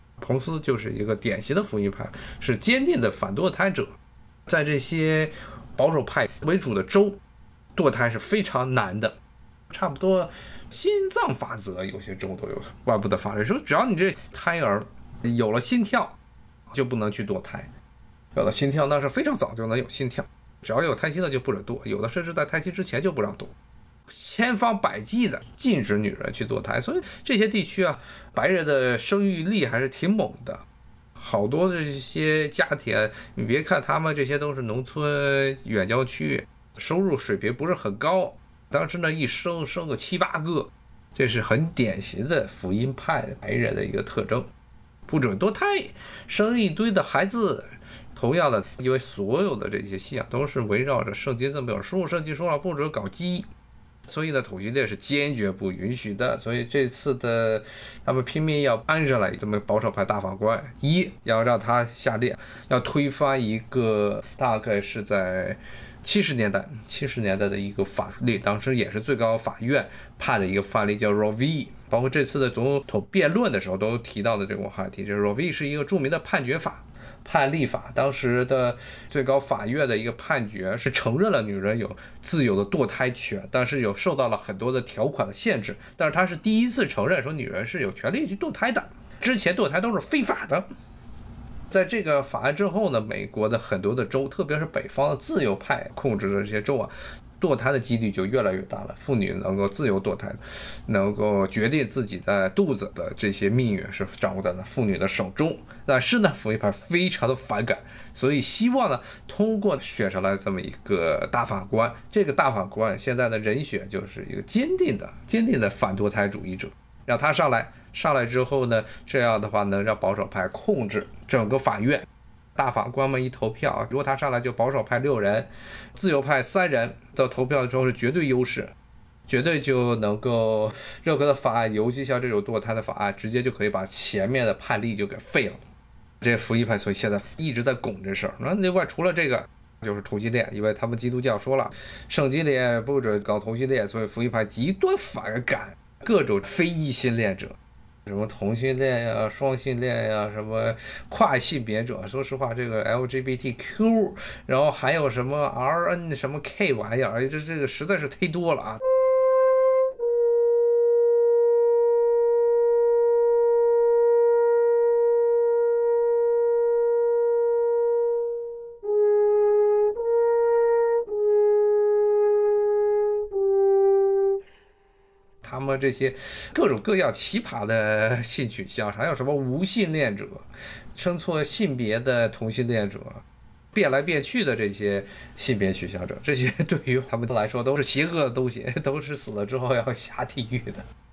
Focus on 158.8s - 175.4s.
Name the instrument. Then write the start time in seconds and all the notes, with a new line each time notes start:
horn
158.80 C5
159.99 A#4
168.83 G#4
169.95 A#4
171.07 G#4
173.31 G4